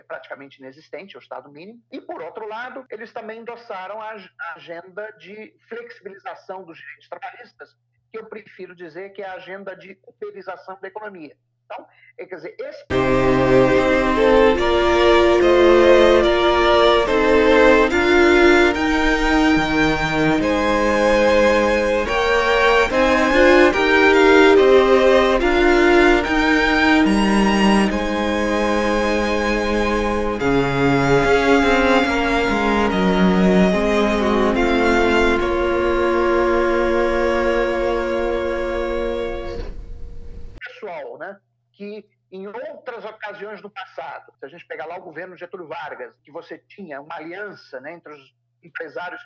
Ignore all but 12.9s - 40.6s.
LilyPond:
<<
  \new Staff \with { instrumentName = "violin" } { \time 4/4 \tempo 4 = 72 c''2 d''4 dis''4 | d''4 c''4 f''4 g''4~ | g''4 gis''2 g''4 | gis''4 g''8 f''8 dis''4 f''4 |
g''4 ais''4 gis''2~ | gis''4 f''2. | dis''2 f''4 cis''4~ | cis''1 | }
  \new Staff \with { instrumentName = "violin" } { \time 4/4 g'4. a'8 ais'4 c''4 | ais'4 a'4 ais'2~ | ais'4 c''2 cis''4 | c''4 ais'4 c''4 ais'4~ |
ais'2 c''2~ | c''4 gis'2 ais'4~ | ais'4 gis'8 fis'8 f'2~ | f'1 | }
  \new Staff \with { instrumentName = "viola" } { \time 4/4 dis'2 f'2~ | f'4 dis'4 f'4 dis'4~ | dis'2. ais'4 | dis'8 f'8 g'2 f'4 |
dis'1~ | dis'4 cis'2.~ | cis'4 c'2 ais4~ | ais1 | }
  \new Staff \with { instrumentName = "cello" } { \time 4/4 c4 c'4 ais4 a4 | ais4 c'4 d'4 dis'4 | dis4 gis2 ais4 | c'8 d'8 dis'4 c'4 d'4 |
dis'4 g4 gis2~ | gis4 cis4 cis'8 c'8 ais8 gis8 | fis4 gis4 a4 ais4~ | ais1 | }
>>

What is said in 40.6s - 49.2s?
pessoal né, que em outras ocasiões do passado, se a gente pegar lá o governo Getúlio Vargas, que você tinha uma aliança né, entre os empresários